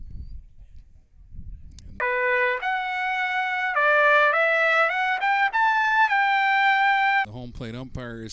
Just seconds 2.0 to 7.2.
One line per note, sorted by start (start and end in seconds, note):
2.00 2.58 B4
2.61 3.75 F#5
3.75 4.32 D5
4.32 4.89 E5
4.89 5.18 F#5
5.20 5.49 G5
5.52 6.09 A5
6.09 7.25 G5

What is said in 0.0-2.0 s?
And